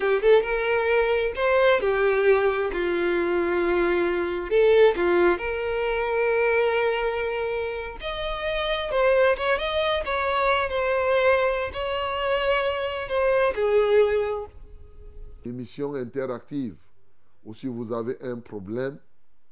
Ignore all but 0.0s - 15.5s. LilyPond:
\new Staff \with { instrumentName = "violin" } { \time 4/4 \tempo 4 = 133 g'8 a'8 ais'2 c''4 | g'2 f'2~ | f'2 a'4 f'4 | ais'1~ |
ais'4.~ ais'16 dis''2 c''16~ | c''8. cis''8 dis''4 cis''4. c''16~ | c''2 cis''2~ | cis''4 c''4 gis'2 | }